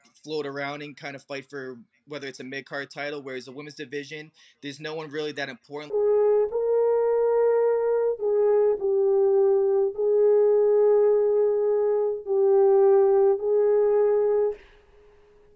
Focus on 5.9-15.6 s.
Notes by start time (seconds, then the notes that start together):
5.90 G#4
6.51 A#4
8.19 G#4
8.79 G4
9.94 G#4
12.25 G4
13.38 G#4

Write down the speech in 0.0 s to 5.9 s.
float around and kind of fight for whether it's a mid card title. Whereas the women's division, there's no one really that important.